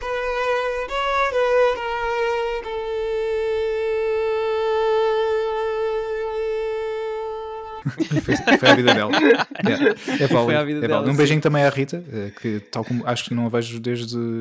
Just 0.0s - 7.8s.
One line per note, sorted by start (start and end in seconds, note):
0.01 0.88 B4
0.88 1.32 C#5
1.32 1.75 B4
1.75 2.62 A#4
2.64 7.82 A4